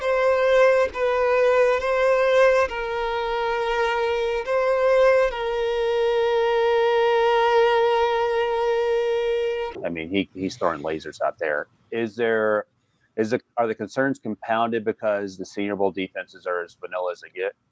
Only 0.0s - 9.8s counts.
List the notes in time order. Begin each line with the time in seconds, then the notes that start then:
0.00 C5
0.93 B4
1.80 C5
2.68 A#4
4.45 C5
5.31 A#4